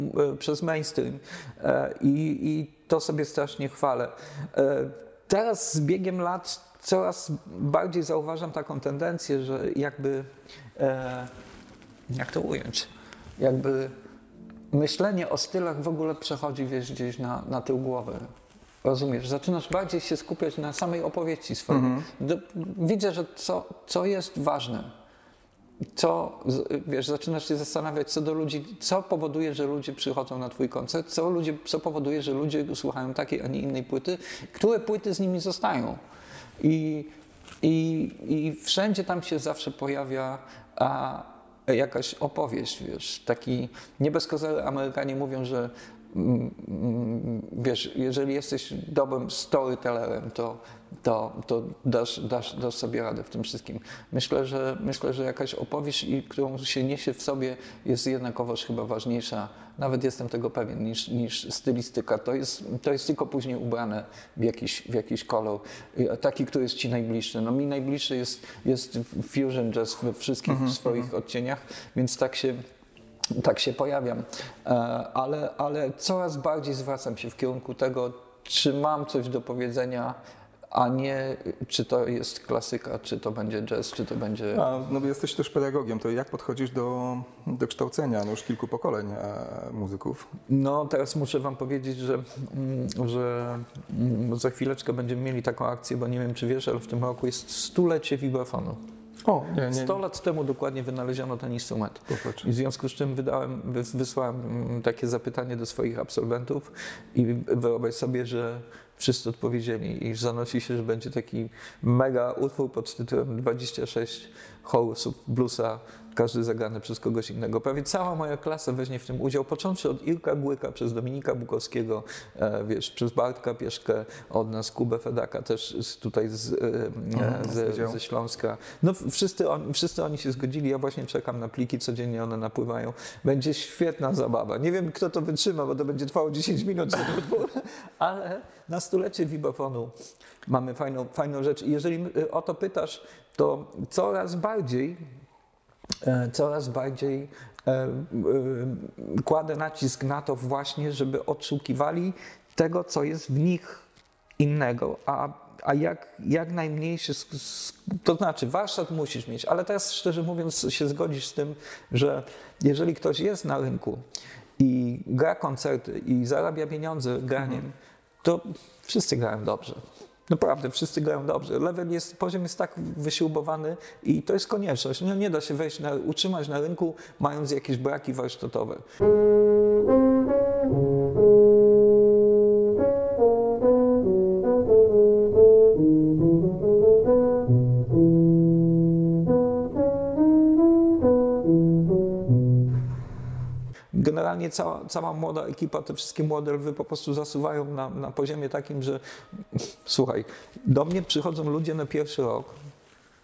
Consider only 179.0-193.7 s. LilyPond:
\new Staff \with { instrumentName = "tuba" } { \time 4/4 \tempo 4 = 140 gis2 c'4 cis'4 | cis4 gis2.~ | gis8. cis'4 ais4 b4 fis16~ | fis8. b8 a8 gis4 a4 dis16~ |
dis8. e8 fis8 gis8 a8 b4 b,16~ | b,8. e2.~ e16 | b4 cis'4 dis'4 e'4 | b4 e4 fis4 b,4 | }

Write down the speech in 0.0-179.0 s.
e, przez mainstream E, i, i to sobie strasznie chwalę. E, Teraz z biegiem lat coraz bardziej zauważam taką tendencję, że jakby, e, jak to ująć, jakby myślenie o stylach w ogóle przechodzi wiesz, gdzieś na, na tył głowy. Rozumiesz? Zaczynasz bardziej się skupiać na samej opowieści swojej. Do, widzę, że co, co jest ważne. Co, wiesz, zaczynasz się zastanawiać, co do ludzi, co powoduje, że ludzie przychodzą na twój koncert, co, ludzie, co powoduje, że ludzie słuchają takiej, a nie innej płyty, które płyty z nimi zostają. I, i, i wszędzie tam się zawsze pojawia a, jakaś opowieść, wiesz, taki, nie bez kozery Amerykanie mówią, że wiesz, jeżeli jesteś dobrym storytellerem, to, to, to dasz, dasz, dasz sobie radę w tym wszystkim. Myślę, że, myślę, że jakaś opowieść, którą się niesie w sobie, jest jednakowoż chyba ważniejsza, nawet jestem tego pewien, niż, niż stylistyka. To jest, to jest tylko później ubrane w jakiś, w jakiś kolor, I taki, który jest Ci najbliższy. No mi najbliższy jest, jest fusion jazz we wszystkich swoich odcieniach, więc tak się tak się pojawiam, E, ale, ale coraz bardziej zwracam się w kierunku tego, czy mam coś do powiedzenia, a nie czy to jest klasyka, czy to będzie jazz, czy to będzie. A, no jesteś też pedagogiem, to jak podchodzisz do, do kształcenia no już kilku pokoleń e, muzyków? No, teraz muszę Wam powiedzieć, że, mm, że mm, za chwileczkę będziemy mieli taką akcję, bo nie wiem, czy wiesz, ale w tym roku jest stulecie wibrofonu. O, nie, nie. 100 lat temu dokładnie wynaleziono ten instrument. Popatrz. I w związku z czym wydałem, wys- wysłałem mm, takie zapytanie do swoich absolwentów i wyobraź sobie, że wszyscy odpowiedzieli i zanosi się, że będzie taki mega utwór pod tytułem 26 chorusów bluesa, każdy zagrany przez kogoś innego. Prawie cała moja klasa weźmie w tym udział, począwszy od Irka Głyka, przez Dominika Bukowskiego, e, wiesz, przez Bartka Pieszkę, od nas Kubę Fedaka też tutaj z, e, e, ze, ze Śląska. No wszyscy, on, wszyscy oni się zgodzili, ja właśnie czekam na pliki, codziennie one napływają. Będzie świetna zabawa. Nie wiem, kto to wytrzyma, bo to będzie trwało 10 minut, ale na stulecie wibofonu mamy fajną, fajną rzecz. I jeżeli y, o to pytasz, to coraz bardziej e, coraz bardziej e, e, kładę nacisk na to właśnie, żeby odszukiwali tego, co jest w nich innego, a, a jak, jak najmniejszy, to znaczy warsztat musisz mieć, ale teraz szczerze mówiąc się zgodzisz z tym, że jeżeli ktoś jest na rynku i gra koncerty i zarabia pieniądze graniem, mhm. to wszyscy grają dobrze. Naprawdę, wszyscy grają dobrze. Level jest, poziom jest tak wyśrubowany i to jest konieczność. No, nie da się wejść, na, utrzymać na rynku, mając jakieś braki warsztatowe.